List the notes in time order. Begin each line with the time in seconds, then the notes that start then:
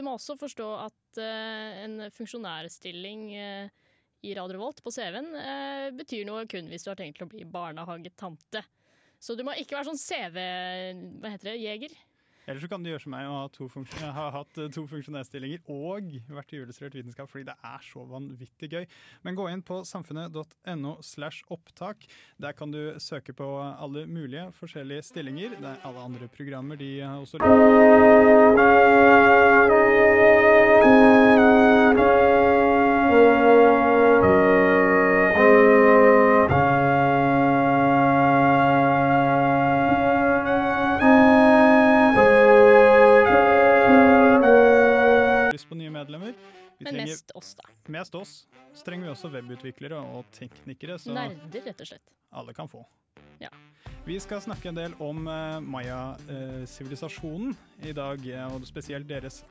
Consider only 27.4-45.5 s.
27.40 C4 D#4 G#4 D#5
28.54 C#4 F5
29.68 D#4 D#5
30.81 C4 G#5
31.37 F#5
31.94 C#4 F5
33.08 A#3 A#4
34.21 F#3 D#5
35.34 G#3 C4 G#4
36.49 C#3 C#4 F5
39.87 C#4
40.45 F#5
40.99 C4 D#4 G#5
42.14 G#3 G#4 C5
43.25 C#4 C#5 F5
43.86 C4
44.41 A#3 A#4 F#5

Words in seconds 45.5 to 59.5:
lyst på nye medlemmer. Vi Men trenger mest oss, da. mest oss. Så trenger vi også webutviklere og teknikere, så Nerder, rett og slett. alle kan få. Ja. Vi skal snakke en del om uh, maya-sivilisasjonen i dag, eh, og spesielt deres